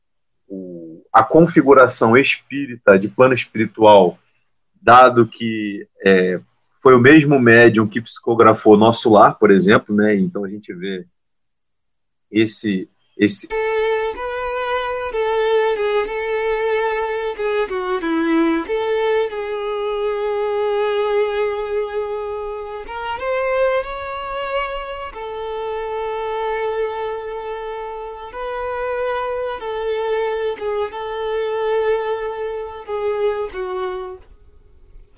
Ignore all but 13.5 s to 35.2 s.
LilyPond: \new Staff \with { instrumentName = "violin" } { \time 4/4 \tempo 4 = 93 a'4 b'4. a'4 gis'8 | a'2 gis'8 fis'8 e'4 | a'4 gis'2.~ | gis'2~ gis'8 ais'8 c''4 |
cis''2 a'2~ | a'2. b'4~ | b'4 a'4. gis'8 a'4~ | a'2 gis'4 fis'4 | }